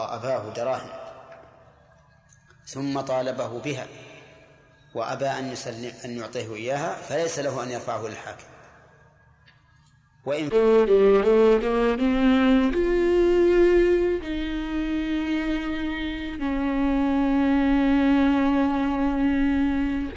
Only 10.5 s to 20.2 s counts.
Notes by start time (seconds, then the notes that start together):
10.51 A3
10.87 G3
11.23 A3
11.61 A#3
11.97 C4
12.72 F4
14.21 D#4
16.39 C#4